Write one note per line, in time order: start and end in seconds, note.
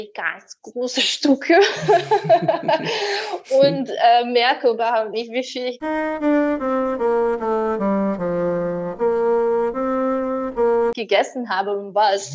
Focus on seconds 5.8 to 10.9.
5.81 6.20 D#4
6.20 6.59 D4
6.59 6.98 C4
6.98 7.38 A#3
7.39 7.78 A3
7.78 8.17 G3
8.17 8.96 F3
8.98 9.73 A#3
9.73 10.52 C4
10.55 10.93 A#3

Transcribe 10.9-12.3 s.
gegessen habe und was.